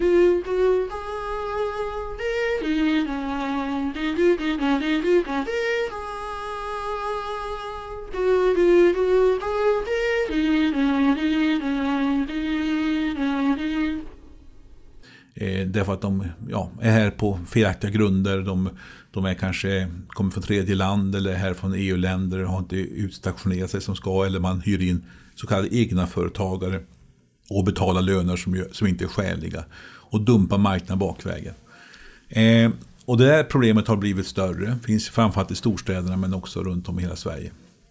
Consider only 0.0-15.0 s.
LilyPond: \new Staff \with { instrumentName = "viola" } { \time 4/4 \tempo 4 = 137 f'4 fis'4 gis'2~ | gis'4 ais'4 dis'4 cis'4~ | cis'4 dis'8 f'8 dis'8 cis'8 dis'8 f'8 | cis'8 ais'4 gis'2~ gis'8~ |
gis'2~ gis'8 fis'4 f'8~ | f'8 fis'4 gis'4 ais'4 dis'8~ | dis'8 cis'4 dis'4 cis'4. | dis'2 cis'4 dis'4 | }